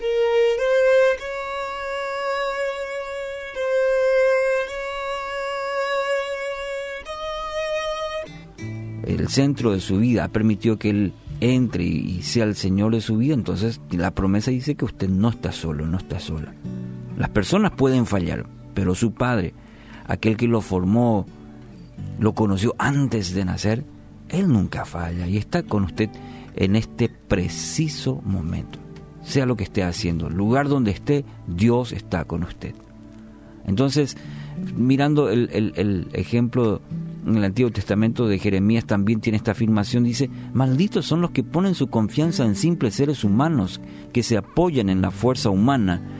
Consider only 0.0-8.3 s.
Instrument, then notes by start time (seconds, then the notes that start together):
violin
0.00 A#4
0.58 C5
1.19 C#5
3.54 C5
4.67 C#5
7.05 D#5